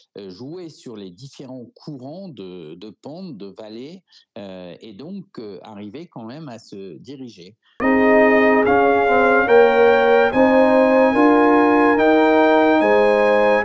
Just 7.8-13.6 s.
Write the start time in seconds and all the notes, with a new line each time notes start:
7.80 C4 D#4 G#4 D#5
8.65 C#4 F5
9.06 C4
9.46 A#3 A#4 C#5 G5
10.31 C4 D#4 C5 G#5
11.12 D4 F4 A#4
11.97 D#4 G5
12.80 G#3 C5 G#5